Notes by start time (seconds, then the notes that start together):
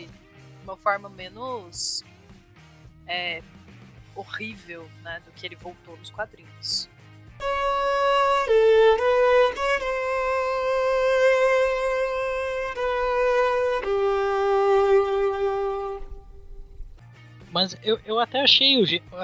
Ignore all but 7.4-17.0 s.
7.40 C#5
8.47 A4
8.98 B4
9.56 C#5
9.80 C5
12.75 B4
13.83 G4